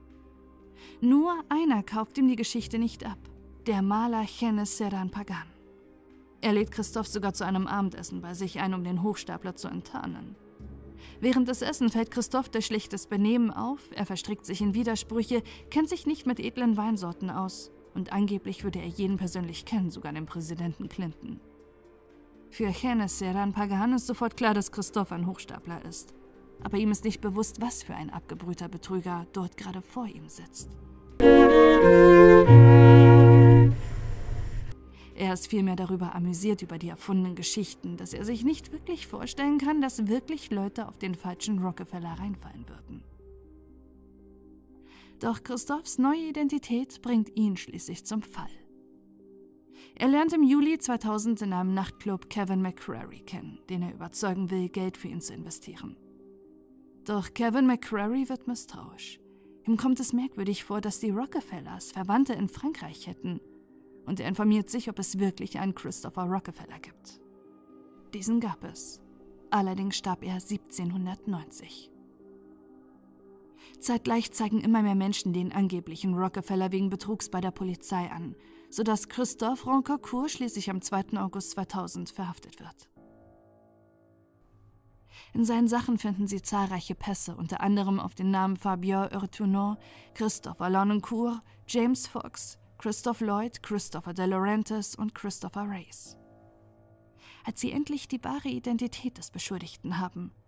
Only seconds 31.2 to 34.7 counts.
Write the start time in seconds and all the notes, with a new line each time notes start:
31.20 A#3 C#4 F4 C#5
31.49 D#4 A#4
31.81 F3 F4 C5
32.15 A4
32.45 A#2 C#4 F4 A#4